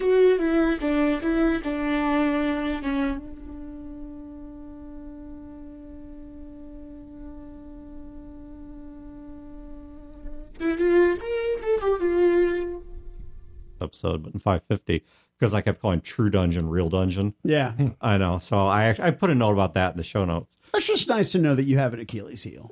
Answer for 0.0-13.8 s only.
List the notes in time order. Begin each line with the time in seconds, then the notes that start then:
0.00 F#4
0.38 E4
0.81 D4
1.21 E4
1.63 D4
2.82 C#4
3.18 D4
10.60 E4
10.78 F4
11.20 A#4
11.62 A4
11.80 G4
11.99 F4